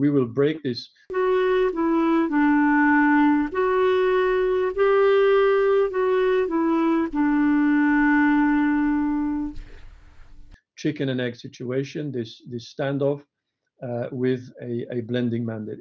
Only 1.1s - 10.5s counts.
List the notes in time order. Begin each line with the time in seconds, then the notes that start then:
1.10 F#4
1.72 E4
2.28 D4
3.51 F#4
4.74 G4
5.90 F#4
6.47 E4
7.12 D4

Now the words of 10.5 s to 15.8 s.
chicken and egg situation, this standoff, uh, with a blending mandate.